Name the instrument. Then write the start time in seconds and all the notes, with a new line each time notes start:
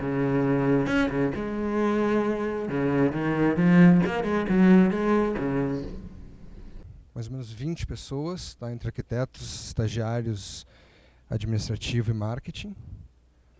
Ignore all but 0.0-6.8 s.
cello
0.00 C#3
0.86 C#4
1.09 C#3
1.35 G#3
2.68 C#3
3.12 D#3
3.56 F3
4.05 A#3
4.23 G#3
4.49 F#3
4.90 G#3
5.38 C#3